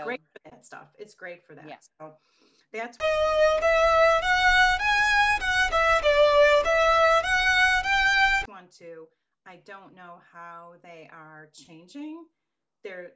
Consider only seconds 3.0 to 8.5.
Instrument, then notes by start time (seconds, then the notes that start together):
violin
3.00 D#5
3.61 E5
4.21 F#5
4.79 G#5
5.40 F#5
5.71 E5
6.02 D5
6.64 E5
7.23 F#5
7.83 G5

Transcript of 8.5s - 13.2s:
one too. I don't know how they are changing their